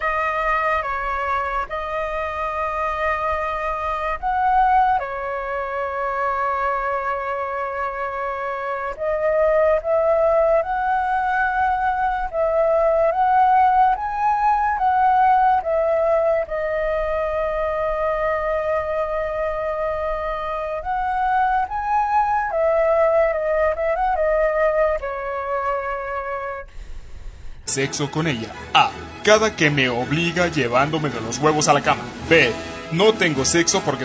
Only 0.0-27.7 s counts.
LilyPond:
\new Staff \with { instrumentName = "flute" } { \time 4/4 \tempo 4 = 72 dis''4 cis''4 dis''2~ | dis''4 fis''4 cis''2~ | cis''2~ cis''8. dis''4 e''16~ | e''8. fis''2 e''4 fis''16~ |
fis''8. gis''4 fis''4 e''4 dis''16~ | dis''1~ | dis''4 fis''4 gis''4 e''4 | dis''8 e''16 fis''16 dis''4 cis''2 | }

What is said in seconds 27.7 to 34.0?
sexo con ella? A, cada que me obliga llevándome de los huevos a la cama. B, no tengo sexo porque